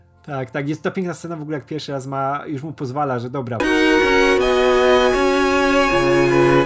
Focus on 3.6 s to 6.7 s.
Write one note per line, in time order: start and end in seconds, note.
3.60 3.98 D#4
3.60 5.89 F#4
3.60 4.39 F#5
3.67 4.40 A#4
4.03 4.37 C#4
4.37 5.13 B3
4.37 5.12 D#5
4.37 6.65 G#5
5.12 5.90 C#4
5.12 6.26 C#5
5.89 6.65 C#3
5.89 6.65 F4
6.29 6.65 B4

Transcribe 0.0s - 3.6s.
Tak, tak. Jest to piękna scena w ogóle, jak pierwszy raz ma, już mu pozwala, że dobra,